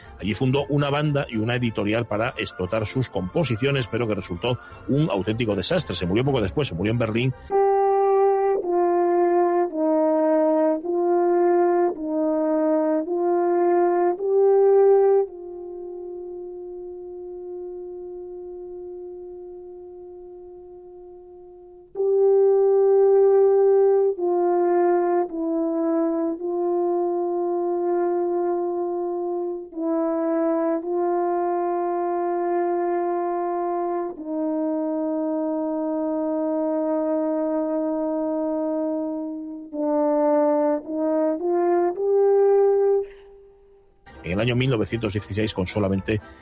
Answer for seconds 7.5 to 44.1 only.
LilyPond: \new Staff \with { instrumentName = "horn" } { \time 4/4 \tempo 4 = 54 g'4 f'4 dis'4 f'4 | dis'4 f'4 g'4 f'4~ | f'1~ | f'4 g'2 f'4 |
e'4 f'2. | e'4 f'2. | dis'1~ | dis'4 d'4 dis'8 f'8 g'4 | }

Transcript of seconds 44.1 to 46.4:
en el año 1916 con solamente